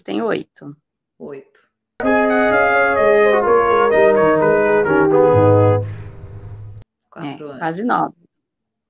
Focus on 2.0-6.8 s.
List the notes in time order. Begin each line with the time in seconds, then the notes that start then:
2.00 C4 G#4 D#5 G#5
2.29 F#5
2.50 C#4 F5
2.72 C#5
2.95 G#3 D#5
3.22 C5
3.32 F#4
3.43 A#3 F4 A#4 C#5
3.69 G#3
3.90 G3 D#4 D#5
4.15 D#3 C#5
4.40 G#3 B4
4.65 G#4
4.84 D#3 C#4 G4 A#4
5.10 B3 G#4
5.32 G#2 D#4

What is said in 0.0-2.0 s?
têm oito. Oito.